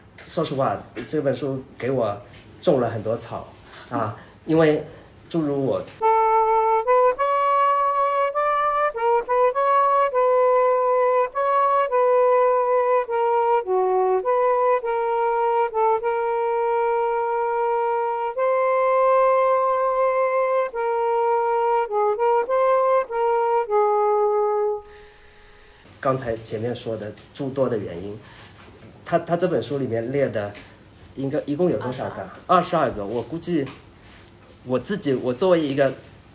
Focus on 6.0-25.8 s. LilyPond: \new Staff \with { instrumentName = "saxophone" } { \time 4/4 \tempo 4 = 102 a'4. b'8 cis''2 | d''4 ais'8 b'8 cis''4 b'4~ | b'4 cis''4 b'2 | ais'4 fis'4 b'4 ais'4~ |
ais'8 a'8 ais'2.~ | ais'4 c''2.~ | c''4 ais'2 gis'8 ais'8 | c''4 ais'4 gis'2 | }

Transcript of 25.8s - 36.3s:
刚才前面说的诸多的原因。他他这本书里面列的，应该一共有多少个？二十二个。我估计我自己，我作为一个